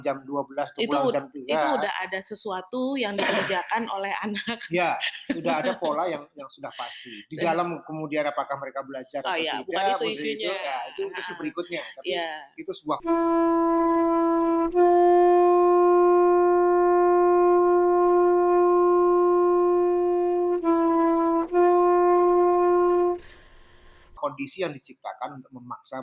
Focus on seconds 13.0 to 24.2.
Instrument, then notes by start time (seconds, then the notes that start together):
saxophone
13.00 E4
14.69 F4
20.59 E4
21.48 F4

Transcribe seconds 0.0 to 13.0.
jam 12 itu pulang jam 3 itu udah ada sesuatu yang dikerjakan oleh anak ya sudah ada pola yang yang sudah pasti di dalam kemudian apakah mereka belajar oh, atau ya, tidak bukan itu isunya itu, ya, itu, itu berikutnya tapi ya. itu sebuah